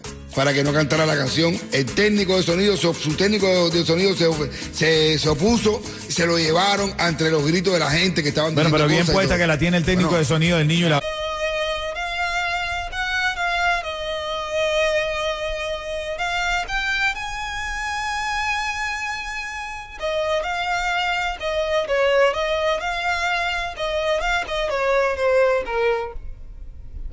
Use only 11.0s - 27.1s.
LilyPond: \new Staff \with { instrumentName = "violin" } { \time 4/4 \tempo 4 = 127 dis''2 f''2 | fis''4 f''4 dis''2~ | dis''2. f''4 | g''4 gis''2.~ |
gis''2. dis''4 | f''2 dis''4 cis''4 | dis''4 f''2 dis''4 | f''8 dis''8 cis''4 c''4 ais'4 | }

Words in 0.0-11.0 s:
para que no cantara la canción. El técnico de sonido, su, su técnico de sonido se, se, se opuso se lo llevaron entre los gritos de la gente que estaban Bueno, pero bien puesta que la tiene el técnico Bueno, de sonido del niño y la